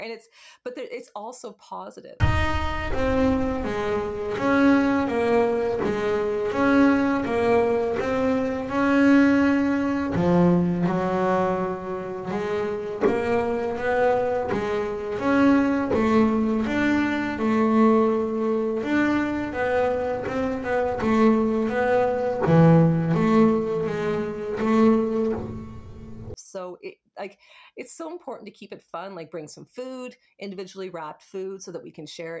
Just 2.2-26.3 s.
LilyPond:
\new Staff \with { instrumentName = "double bass" } { \time 4/4 \tempo 4 = 83 dis'4 c'4 gis4 cis'4 | ais4 gis4 cis'4 ais4 | c'4 cis'2 f4 | fis2 gis4 ais4 |
b4 gis4 cis'4 a4 | d'4 a2 d'4 | b4 c'8 b8 a4 b4 | e4 a4 gis4 a4 | }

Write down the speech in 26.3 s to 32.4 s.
So it like it's so important to keep it fun like bring some food individually wrapped food so that we can share it.